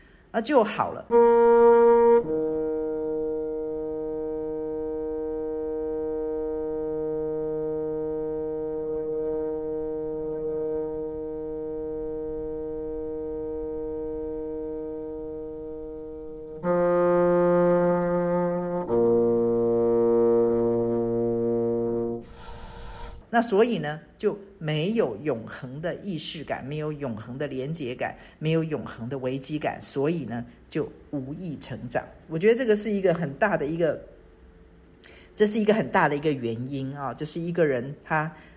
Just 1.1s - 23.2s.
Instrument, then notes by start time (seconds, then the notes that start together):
bassoon
1.10 A#3
2.22 D#3
16.62 F3
18.87 A#2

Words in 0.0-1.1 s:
那就好了。